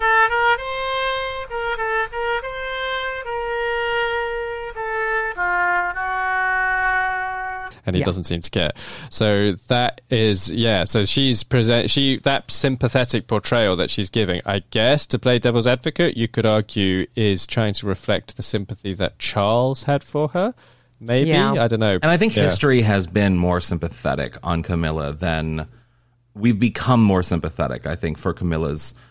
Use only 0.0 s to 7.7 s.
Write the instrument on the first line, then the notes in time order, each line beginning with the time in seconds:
oboe
0.00 A4
0.29 A#4
0.57 C5
1.50 A#4
1.77 A4
2.12 A#4
2.42 C5
3.24 A#4
4.75 A4
5.36 F4
5.94 F#4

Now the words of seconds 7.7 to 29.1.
and he Yeah. doesn't seem to care. So that is yeah. So she's present she that sympathetic portrayal that she's giving, I guess, to play devil's advocate, you could argue is trying to reflect the sympathy that Charles had for her. Maybe Yeah. I don't know, And I think Yeah. history has been more sympathetic on Camilla than we've become more sympathetic, I think, for Camilla's